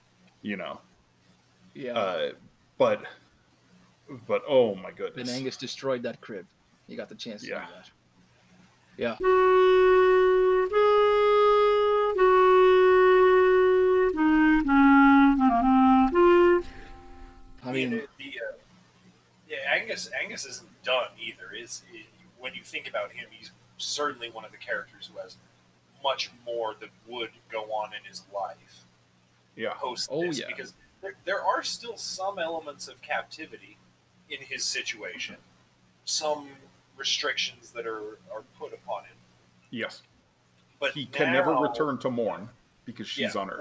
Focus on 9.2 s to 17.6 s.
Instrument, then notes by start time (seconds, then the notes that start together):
clarinet
9.20 F#4
10.70 G#4
12.14 F#4
14.13 D#4
14.64 C#4
15.36 C4
15.49 A#3
15.61 C4
16.11 F4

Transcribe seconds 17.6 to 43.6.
I I mean, mean, the, uh, yeah, Angus Angus isn't done either. Is i when you think about him, he's certainly one of the characters who has much more that would go on in his life yeah, post Oh, this yeah. because there, there are still some elements of captivity in his situation, some restrictions that are, are put upon him. yes, But he can never return to Morn because she's yeah, on Earth.